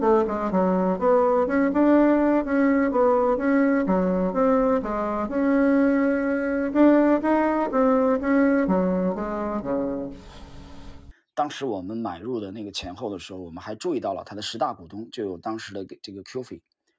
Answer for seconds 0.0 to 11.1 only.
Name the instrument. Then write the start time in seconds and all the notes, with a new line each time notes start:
bassoon
0.00 A3
0.27 G#3
0.51 F#3
0.98 B3
1.46 C#4
1.73 D4
2.44 C#4
2.91 B3
3.37 C#4
3.86 F#3
4.33 C4
4.82 G#3
5.28 C#4
6.72 D4
7.22 D#4
7.71 C4
8.20 C#4
8.67 F#3
9.14 G#3
9.62 C#3